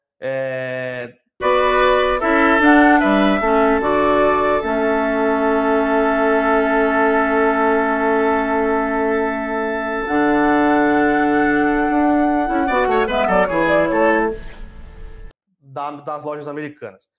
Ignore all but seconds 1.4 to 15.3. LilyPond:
<<
  \new Staff \with { instrumentName = "flute" } { \time 4/4 \tempo 4 = 149 d''2 e''4 fis''4 | e''2 d''2 | e''1~ | e''1~ |
e''1~ | e''4. fis''2~ fis''8~ | fis''1~ | fis''4 e''8 d''8 cis''8 d''8 cis''4 | }
  \new Staff \with { instrumentName = "oboe" } { \time 4/4 b'2 a'2 | b'4 a'2.~ | a'1~ | a'1~ |
a'1~ | a'1~ | a'1 | d''8 cis''8 b'8 a'8 gis'4 a'4 | }
  \new Staff \with { instrumentName = "clarinet" } { \time 4/4 fis'2 e'4 d'4~ | d'4 cis'4 fis'2 | cis'1~ | cis'1~ |
cis'1~ | cis'4. d'2~ d'8~ | d'2.~ d'8 e'8 | fis'4 b4 e'2 | }
  \new Staff \with { instrumentName = "bassoon" } { \time 4/4 b2 cis'4 d'4 | g4 a4 d2 | a1~ | a1~ |
a1~ | a4. d2~ d8~ | d2 d'4. cis'8 | b8 a8 gis8 fis8 e4 a4 | }
>>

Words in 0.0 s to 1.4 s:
é,